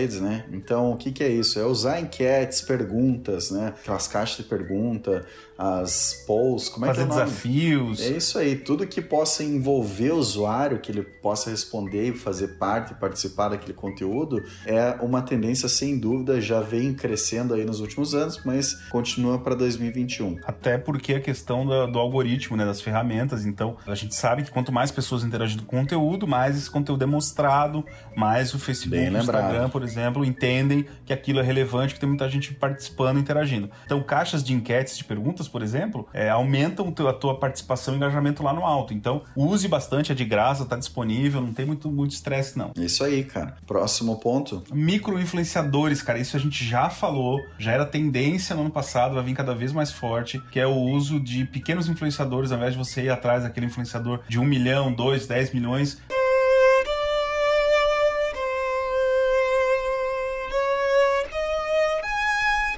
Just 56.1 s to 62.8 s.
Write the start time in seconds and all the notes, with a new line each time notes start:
56.10 C5
56.85 D5
58.34 C5
60.50 C#5
61.32 D#5
62.02 G#5